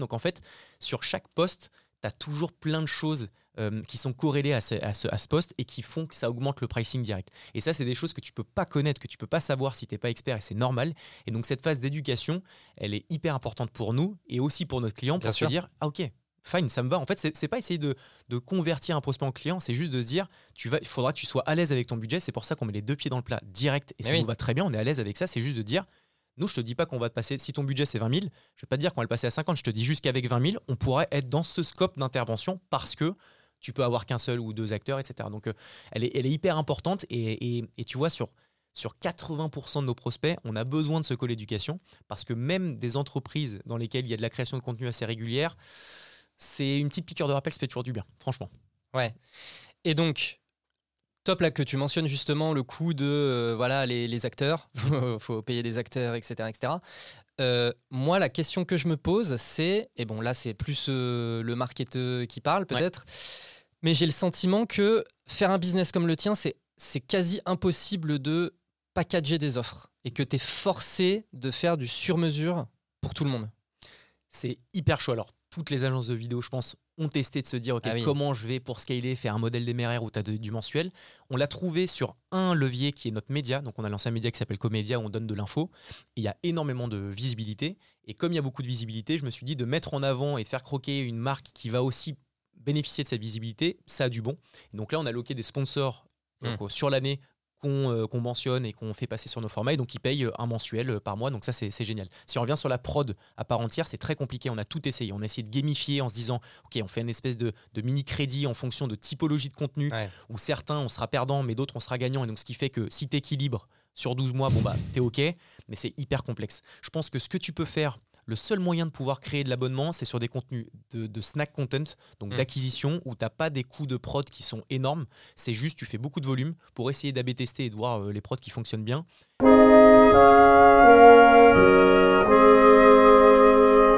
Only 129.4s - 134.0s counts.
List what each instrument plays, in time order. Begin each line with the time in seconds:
129.40 tuba C4, trombone D#4, clarinet G#4, flute D#5
130.11 tuba C#4, trombone C#4, flute F5
130.84 tuba A#3, clarinet A#4
131.53 tuba F#3, flute D#5
132.25 tuba G#3, trombone C4, clarinet G#4